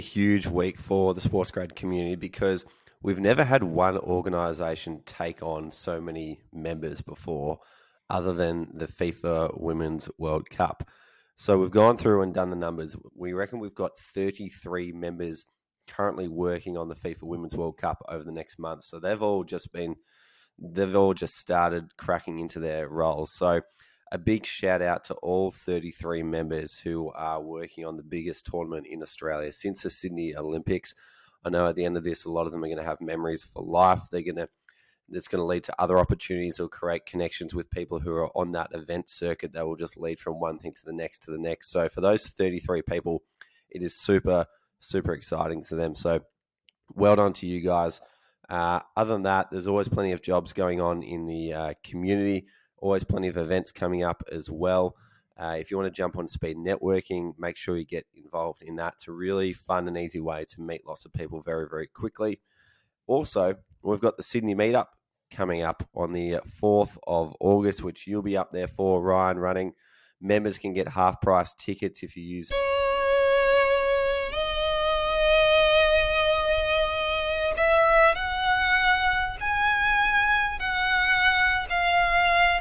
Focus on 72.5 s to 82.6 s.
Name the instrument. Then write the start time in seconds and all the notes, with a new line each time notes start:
violin
72.50 C#5
74.32 D#5
77.56 E5
78.15 F#5
79.40 G#5
80.59 F#5
81.69 F5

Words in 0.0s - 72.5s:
huge week for the Sports Grad community because We've never had one organisation take on so many members before, other than the FIFA Women's World Cup. So we've gone through and done the numbers. We reckon we've got 33 members currently working on the FIFA Women's World Cup over the next month. So they've all just been, they've all just started cracking into their roles. So a big shout out to all 33 members who are working on the biggest tournament in Australia since the Sydney Olympics. I know at the end of this, a lot of them are going to have memories for life. They're going to that's going to lead to other opportunities or create connections with people who are on that event circuit that will just lead from one thing to the next to the next. So for those 33 people, it is super, super exciting to them. So well done to you guys. Uh, other than that, there's always plenty of jobs going on in the uh, community, always plenty of events coming up as well. Uh, if you want to jump on speed networking, make sure you get involved in that. It's a really fun and easy way to meet lots of people very, very quickly. Also, we've got the Sydney meetup coming up on the 4th of August, which you'll be up there for, Ryan, running. Members can get half price tickets if you use